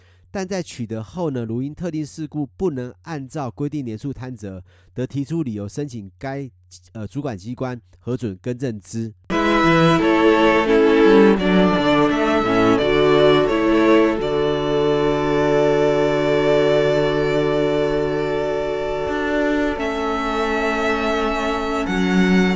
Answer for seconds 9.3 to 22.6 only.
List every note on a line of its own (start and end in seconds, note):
9.30 9.63 G#3
9.30 10.65 E4
9.30 9.99 B4
9.30 10.01 E5
9.63 9.98 E3
9.99 11.04 A3
9.99 10.68 A4
9.99 10.66 C#5
10.65 11.35 C#4
10.65 11.38 E4
10.65 11.36 A4
11.04 11.37 G3
11.37 11.72 F#3
11.37 12.45 D4
11.37 22.56 A4
11.37 12.09 D5
11.78 12.09 D3
12.09 12.42 A3
12.09 12.77 E5
12.42 12.77 A2
12.42 12.81 C#4
12.77 13.49 D3
12.77 13.50 F#4
12.77 13.46 D5
13.46 14.18 A3
13.46 14.17 E4
13.46 14.16 C#5
14.17 19.07 D3
14.17 19.75 F#4
14.17 19.79 D5
19.08 19.76 D4
19.76 21.85 A3
19.76 22.55 C#4
19.76 21.86 E5
21.86 22.56 F#3
21.86 22.56 F#5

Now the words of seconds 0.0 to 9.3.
但在取得后呢，如因特定事故不能按照规定年数摊折，得提出理由申请该呃主管机关核准更正之。